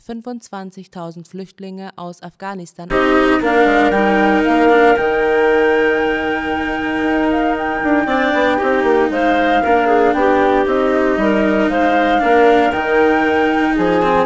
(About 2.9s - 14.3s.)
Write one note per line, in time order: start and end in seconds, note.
2.90 3.40 C4
2.90 3.41 D#4
2.90 3.40 G4
2.90 3.42 D#5
3.40 3.65 A#3
3.40 3.93 D4
3.40 8.05 A#4
3.40 3.90 F5
3.65 3.90 G#3
3.90 4.42 G3
3.90 4.69 D#4
3.90 4.42 G5
4.44 4.97 A#3
4.44 4.96 F5
4.69 4.95 D4
4.96 7.02 D#3
4.96 8.08 D#4
4.96 7.29 G5
7.02 7.80 D#4
7.30 7.56 F5
7.57 9.12 G5
7.83 8.06 D4
8.05 8.32 C4
8.05 8.58 D4
8.05 8.56 D5
8.33 8.59 B3
8.57 8.83 C4
8.57 9.62 D#4
8.57 9.08 G4
8.83 9.09 A#3
9.10 9.61 G#3
9.10 9.62 C5
9.10 10.13 F5
9.62 10.13 A#3
9.62 10.65 D4
9.62 9.86 A#4
9.86 10.12 G#4
10.13 10.65 B3
10.13 11.21 G4
10.13 10.65 G5
10.65 11.17 C4
10.65 12.18 D#4
10.65 11.69 D#5
11.17 11.69 G3
11.17 11.69 A#4
11.69 12.21 G#3
11.69 12.21 C5
11.69 12.71 F5
12.18 12.72 A#3
12.18 12.70 D4
12.18 13.75 A#4
12.71 13.75 D#3
12.71 14.02 D#4
12.71 13.75 G5
13.75 14.25 F3
13.75 14.25 G#4
13.75 14.25 G#5
14.02 14.25 C4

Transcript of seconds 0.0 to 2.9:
25.000 Flüchtlinge aus Afghanistan